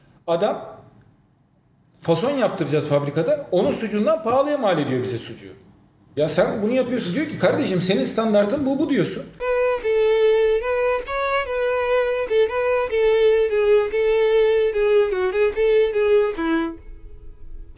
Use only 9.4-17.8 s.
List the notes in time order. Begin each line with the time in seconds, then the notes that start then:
9.40 B4
9.83 A4
10.61 B4
11.06 C#5
11.46 B4
12.29 A4
12.48 B4
12.90 A4
13.49 G#4
13.91 A4
14.73 G#4
15.11 F#4
15.32 G#4
15.55 A4
15.93 G#4
16.36 E4